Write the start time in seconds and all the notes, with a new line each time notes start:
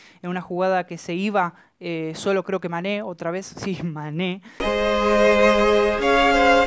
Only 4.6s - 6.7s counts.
4.60 G#3 G#4 C5 D#5
5.98 C#4 C#5 F5
6.33 C5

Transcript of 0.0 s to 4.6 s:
en una jugada que se iba eh, solo creo que Mané, otra vez, sí, Mané,